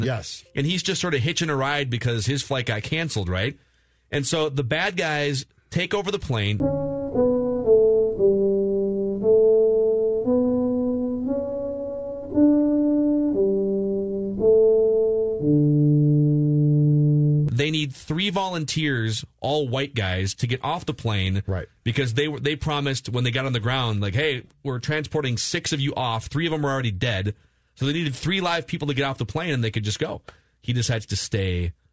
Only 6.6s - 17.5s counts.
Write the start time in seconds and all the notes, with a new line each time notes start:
6.60 C#4
7.14 B3
7.64 A3
8.18 G3
9.21 A3
10.24 B3
11.26 C#4
12.33 D4
13.33 G3
14.39 A3
15.40 D3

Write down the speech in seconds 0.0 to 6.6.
Yes. And he's just sort of hitching a ride because his flight got canceled, right? And so the bad guys take over the plane.